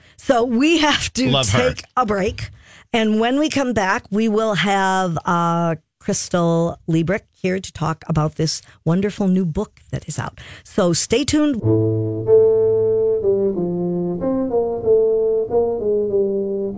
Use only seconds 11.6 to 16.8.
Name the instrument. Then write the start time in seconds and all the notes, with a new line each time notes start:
tuba
11.62 A2
12.25 A3
13.22 G3
13.55 F3
14.20 C4
14.50 A#3
14.83 A3
15.50 A#3
15.79 G#3
16.09 G3